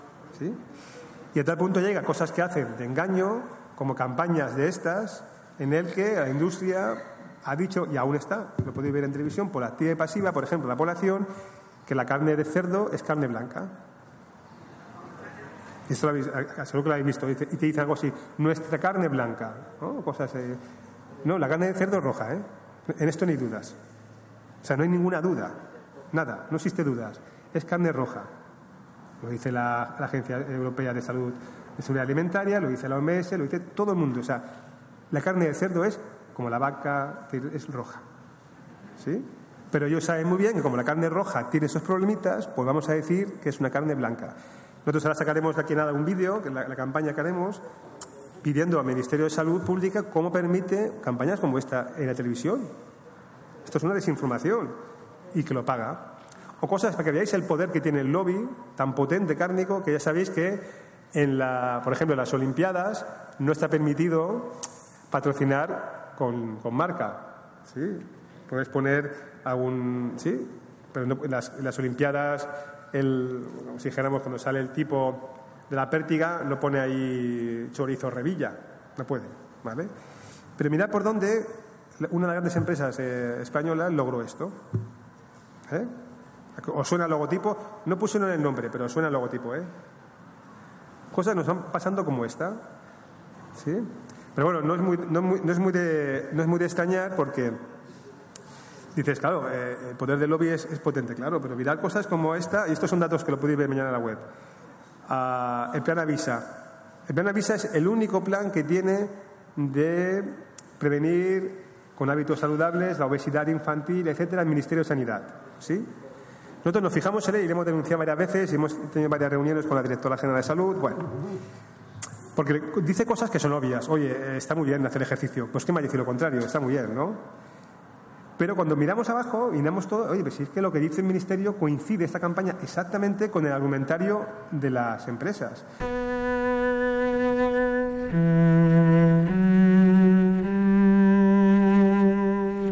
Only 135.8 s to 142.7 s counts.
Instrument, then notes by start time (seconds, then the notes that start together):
cello
135.80 B3
138.11 E3
139.28 F#3
140.42 G3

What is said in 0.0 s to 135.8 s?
¿sí? Y a tal punto llega cosas que hacen de engaño, como campañas de estas, en el que la industria ha dicho, y aún está, lo podéis ver en televisión, por activa y pasiva, por ejemplo, la población, que la carne de cerdo es carne blanca. Eso lo habéis, seguro que lo habéis visto. Y te dice algo así, nuestra carne blanca. ¿no? Cosas, eh, no, la carne de cerdo es roja, ¿eh? En esto no hay dudas. O sea, no hay ninguna duda. Nada, no existe dudas. Es carne roja. Lo dice la, la Agencia Europea de Salud de Seguridad Alimentaria, lo dice la OMS, lo dice todo el mundo. O sea, la carne de cerdo es como la vaca, es roja. ¿Sí? Pero ellos saben muy bien que como la carne roja tiene esos problemitas, pues vamos a decir que es una carne blanca. Nosotros ahora sacaremos de aquí nada un vídeo, que la, campaña que haremos, pidiendo al Ministerio de Salud Pública cómo permite campañas como esta en la televisión. Esto es una desinformación y que lo paga. O cosas para que veáis el poder que tiene el lobby tan potente cárnico que ya sabéis que en la, por ejemplo, en las Olimpiadas no está permitido patrocinar con, con marca. ¿sí? Puedes poner algún. ¿sí? Pero no, en, las, las Olimpiadas el, si dijéramos cuando sale el tipo de la pértiga, no pone ahí chorizo revilla, no puede, ¿vale? Pero mirad por dónde una de las grandes empresas eh, españolas logró esto. ¿Eh? ¿Os suena el logotipo? No pusieron el nombre, pero suena el logotipo, ¿eh? Cosas nos van pasando como esta, ¿sí? Pero bueno, no es muy, no, muy, no es muy, de, no es muy de extrañar porque Dices, claro, eh, el poder del lobby es, es, potente, claro, pero mirar cosas como esta, y estos son datos que lo podéis ver mañana en la web. Uh, el plan Avisa. El plan Avisa es el único plan que tiene de prevenir con hábitos saludables la obesidad infantil, etcétera, el Ministerio de Sanidad. ¿Sí? Nosotros nos fijamos en él y le hemos denunciado varias veces y hemos tenido varias reuniones con la directora general de salud. Bueno, porque dice cosas que son obvias. Oye, está muy bien hacer ejercicio. Pues que me ha lo contrario, está muy bien, ¿no? Pero cuando miramos abajo miramos todo, oye, pues si es que lo que dice el Ministerio coincide esta campaña exactamente con el argumentario de las empresas.